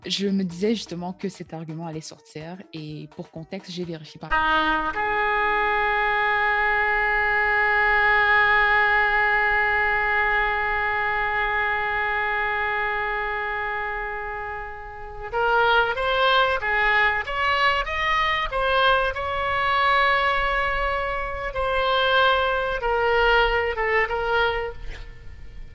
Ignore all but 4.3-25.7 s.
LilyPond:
\new Staff \with { instrumentName = "oboe" } { \time 4/4 \tempo 4 = 94 dis'4 gis'2.~ | gis'1~ | gis'1~ | gis'1~ |
gis'4~ gis'16 ais'4 c''4 gis'8.~ | gis'16 cis''4 dis''4 c''4 cis''8.~ | cis''2. c''4~ | c''4 ais'4. a'8 ais'4 | }